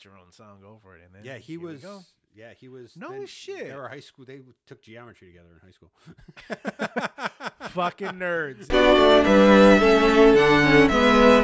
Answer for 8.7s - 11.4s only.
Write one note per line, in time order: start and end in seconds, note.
8.70 8.96 B3
8.70 9.81 D4
8.70 9.24 F#4
8.70 9.24 D5
8.96 9.23 A3
9.24 9.80 G3
9.24 9.79 B4
9.24 10.34 E5
9.79 10.33 A3
9.79 10.36 C#4
9.79 10.89 A4
10.33 10.88 D3
10.33 10.63 D4
10.33 10.88 F#5
10.63 10.90 C#4
10.88 11.43 G#3
10.88 11.43 B3
10.88 11.43 B4
10.88 11.43 E5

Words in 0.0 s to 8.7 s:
your own song. Go for it. And then Yeah, he was. Yeah, he was. No then- shit. They were high school. They took geometry together in high school. fucking nerds.